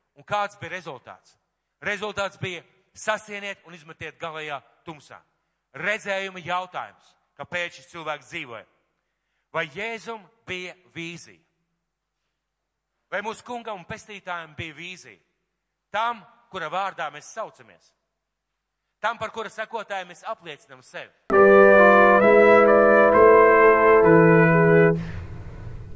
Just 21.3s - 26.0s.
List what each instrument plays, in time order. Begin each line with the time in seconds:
21.30 tuba G3, trombone G4, horn B4, trumpet D5
21.77 trombone F4
22.20 tuba G#3, trombone E4, trumpet E5
22.66 trumpet D5
23.13 tuba A3, trumpet C5
23.59 horn A4
24.03 tuba E3, trumpet B4
24.50 horn G#4